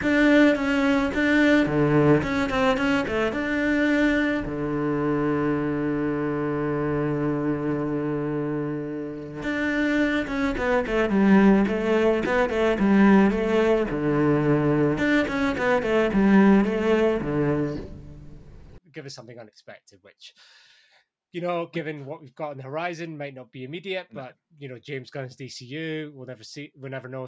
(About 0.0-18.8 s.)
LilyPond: \new Staff \with { instrumentName = "cello" } { \time 4/4 \tempo 4 = 108 d'4 cis'4 d'4 d4 | cis'8 c'8 cis'8 a8 d'2 | d1~ | d1~ |
d4 d'4. cis'8 b8 a8 | g4 a4 b8 a8 g4 | a4 d2 d'8 cis'8 | b8 a8 g4 a4 d4 | }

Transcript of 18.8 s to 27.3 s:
give us something unexpected, which. You know, given what we've got on the horizon, might not be immediate, No. but you know, James Gunn's DCU, we'll never see, we'll never know.